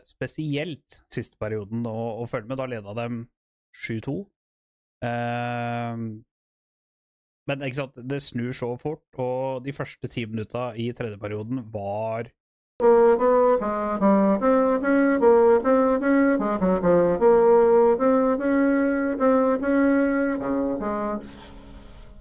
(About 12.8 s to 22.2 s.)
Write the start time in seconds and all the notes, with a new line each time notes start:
12.80 A#3
13.17 B3
13.60 G#3
13.99 G3
14.40 C4
14.81 C#4
15.19 A#3
15.63 C4
15.99 C#4
16.39 G#3
16.60 F#3
16.82 F3
17.19 A#3
17.98 C4
18.38 C#4
19.19 C4
19.61 C#4
20.39 C#3
20.79 G#3